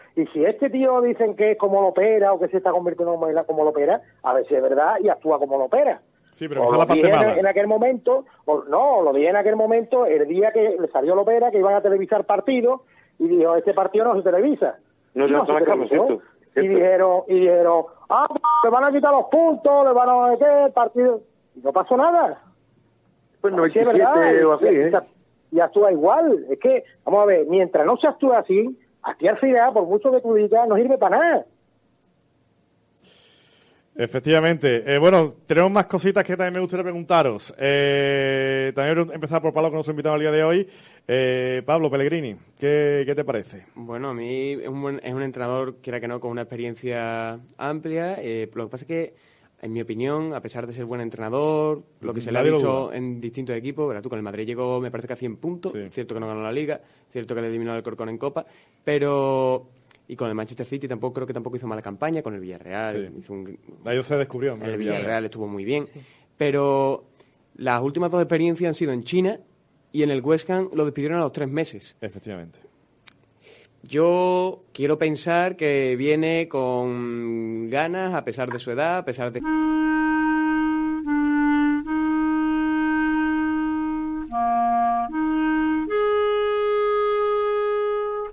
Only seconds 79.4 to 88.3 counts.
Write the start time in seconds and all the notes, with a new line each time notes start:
79.40 D#4
81.02 D4
81.83 D#4
84.28 A#3
85.09 D#4
85.87 G#4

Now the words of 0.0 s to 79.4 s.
Y si este tío dicen que es como lo opera o que se está convirtiendo como, como lo opera, a ver si es verdad y actúa como lo opera. Sí, pero O esa es lo la parte dije en, mala. en aquel momento, o no, lo dije en aquel momento, el día que le salió Lopera, que iban a televisar partidos, y dijo, este partido no se televisa. No Y se cama, televisó. ¿cierto? Y Cierto. dijeron, y dijeron, ah, le van a quitar los puntos, le van a qué, el partido. Y no pasó nada. Pues Sí, es 97 verdad, o así, y, ¿eh? y actúa igual. Es que, vamos a ver, mientras no se actúe así, aquí al final, por mucho que tú digas, no sirve para nada. Efectivamente. Eh, bueno, tenemos más cositas que también me gustaría preguntaros. Eh, también voy a empezar por Pablo, que nos ha invitado al día de hoy. Eh, Pablo Pellegrini, ¿qué, qué te parece? Bueno, a mí es un, buen- es un entrenador, quiera que no, con una experiencia amplia. eh, lo que pasa es que, en mi opinión, a pesar de ser buen entrenador, lo que se le ha dicho en distintos equipos, verás tú, con el Madrid llegó, me parece que a 100 puntos, Sí. cierto que no ganó la Liga, cierto que le eliminó al Corcón en Copa, pero... Y con el Manchester City tampoco creo que tampoco hizo mala campaña, con el Villarreal Sí. hizo un, Ahí se descubrió. ¿no? el Villarreal estuvo muy bien. Pero las últimas dos experiencias han sido en China y en el West Ham lo despidieron a los tres meses. Efectivamente. Yo quiero pensar que viene con ganas, a pesar de su edad, a pesar de